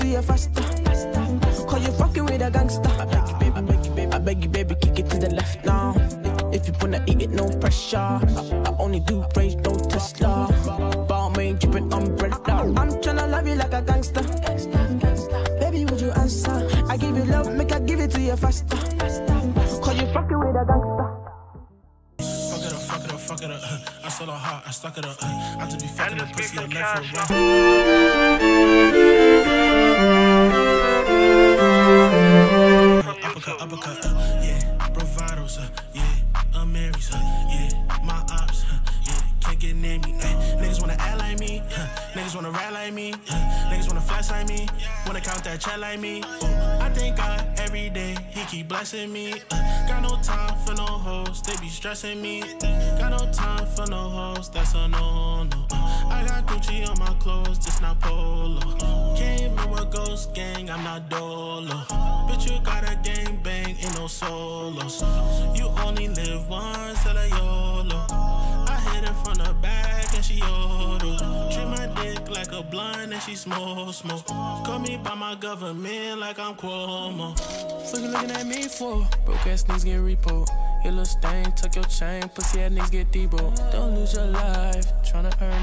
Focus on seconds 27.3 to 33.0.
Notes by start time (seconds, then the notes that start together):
27.30 A#3 F4 D5 A5
27.84 E4 G5
28.13 D4
28.38 A3 E4 C#5 A5
28.66 G5
28.89 D4 F4 A4 F5
29.16 C4 E4
29.43 A#3 D4 D5
29.71 A3
29.96 G3 G4
30.49 C4 C5 E5
30.79 B3
31.05 A3 F4 F5
31.56 G3 G4 E5
32.09 F3 A4 D5
32.47 G3 G4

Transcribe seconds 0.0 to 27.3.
to you faster. Cause you fucking with a gangster. I beg you, baby, I beg you, baby, I beg you, baby, kick it to the left now. If you wanna eat it, no pressure. I, I only do range, no Tesla. I stuck it up. Uh, I just be fucking a pussy, I left her, right